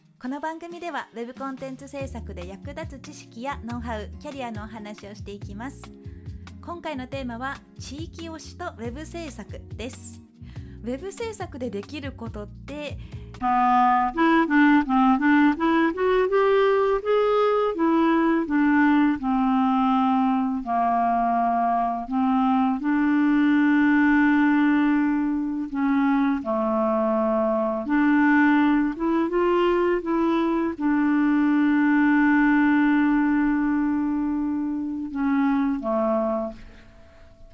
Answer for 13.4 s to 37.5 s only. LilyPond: \new Staff \with { instrumentName = "clarinet" } { \time 4/4 \tempo 4 = 83 b4 e'8 d'8 c'8 d'8 e'8 fis'8 | g'4 gis'4 e'4 d'4 | c'2 ais2 | c'4 d'2.~ |
d'4 cis'4 a2 | d'4. e'8 f'4 e'4 | d'1~ | d'2 cis'4 a4 | }